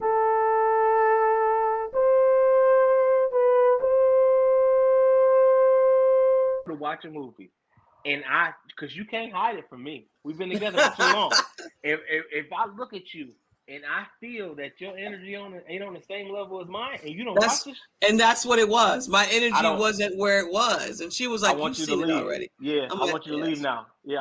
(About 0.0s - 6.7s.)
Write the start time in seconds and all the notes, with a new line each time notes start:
0.00 A4
1.93 C5
3.31 B4
3.80 C5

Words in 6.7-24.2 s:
to watch a movie and I, because you can't hide it from me, we've been together for too long. if, if if I look at you and I feel that your energy on it ain't on the same level as mine, and you don't That's- watch it, And that's what it was. My energy wasn't where it was. And she was like, I want You've you to leave already. Yeah, I'm I like, want you to yes. leave now. Yeah,